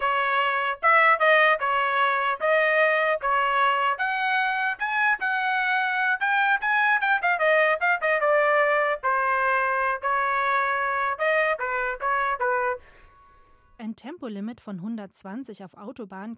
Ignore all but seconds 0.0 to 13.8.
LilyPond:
\new Staff \with { instrumentName = "trumpet" } { \time 4/4 \tempo 4 = 150 cis''2 e''4 dis''4 | cis''2 dis''2 | cis''2 fis''2 | gis''4 fis''2~ fis''8 g''8~ |
g''8 gis''4 g''8 f''8 dis''4 f''8 | dis''8 d''2 c''4.~ | c''4 cis''2. | dis''4 b'4 cis''4 b'4 | }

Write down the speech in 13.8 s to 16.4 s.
ein Tempolimit von 120 auf Autobahnen